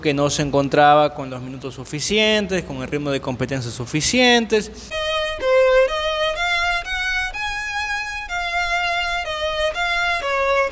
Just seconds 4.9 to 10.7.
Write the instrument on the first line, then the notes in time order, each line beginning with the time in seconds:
violin
4.90 D#5
5.40 C5
5.88 D#5
6.35 F5
6.84 F#5
7.33 G#5
8.28 F5
9.25 D#5
9.74 F5
10.21 C#5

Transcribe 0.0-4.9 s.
que no se encontraba con los minutos suficientes, con el ritmo de competencia suficientes,